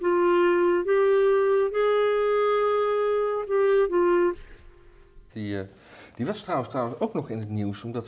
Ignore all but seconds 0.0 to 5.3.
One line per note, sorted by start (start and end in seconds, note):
0.00 0.84 F4
0.84 1.71 G4
1.71 3.45 G#4
3.47 3.89 G4
3.89 4.32 F4